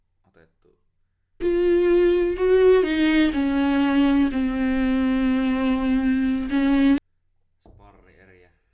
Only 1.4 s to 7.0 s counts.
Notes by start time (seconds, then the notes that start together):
1.41 F4
2.37 F#4
2.83 D#4
3.33 C#4
4.31 C4
6.50 C#4